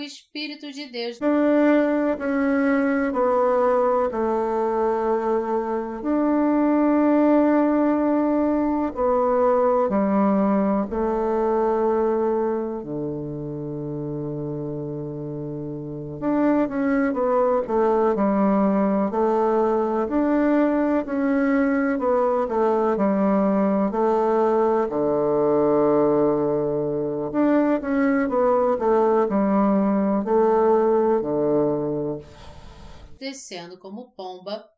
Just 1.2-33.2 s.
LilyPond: \new Staff \with { instrumentName = "bassoon" } { \time 4/4 \tempo 4 = 62 d'4 cis'4 b4 a4~ | a4 d'2. | b4 g4 a2 | d2.~ d8 d'8 |
cis'8 b8 a8 g4 a4 d'8~ | d'8 cis'4 b8 a8 g4 a8~ | a8 d2~ d8 d'8 cis'8 | b8 a8 g4 a4 d4 | }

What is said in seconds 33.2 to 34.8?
descendo como pomba,